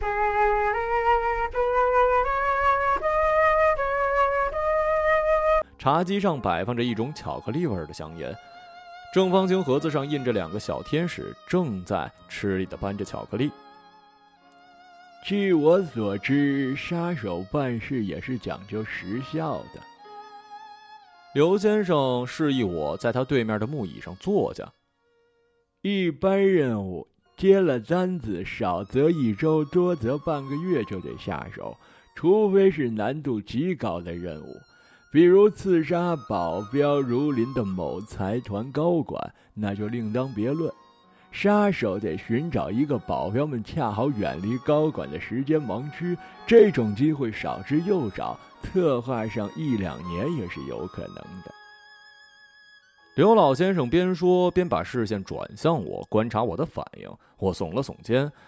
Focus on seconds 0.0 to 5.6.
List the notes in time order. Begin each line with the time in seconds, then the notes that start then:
0.01 G#4
0.73 A#4
1.53 B4
2.24 C#5
3.00 D#5
3.76 C#5
4.51 D#5